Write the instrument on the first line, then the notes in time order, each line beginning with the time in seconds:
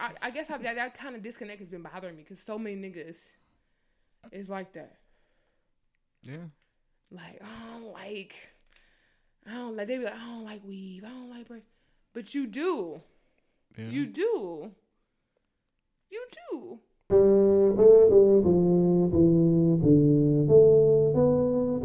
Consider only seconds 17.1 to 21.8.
tuba
17.10 G3
17.77 A3
18.10 G3
18.44 F3
19.12 E3
19.82 D3
20.47 A3
21.14 B3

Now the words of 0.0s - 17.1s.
I, I guess I, that that kind of disconnect has been bothering me because so many niggas is like that. Yeah. like I don't like I don't like they be like I don't like weave, I don't like braids. But you do. Yeah. You do. You do.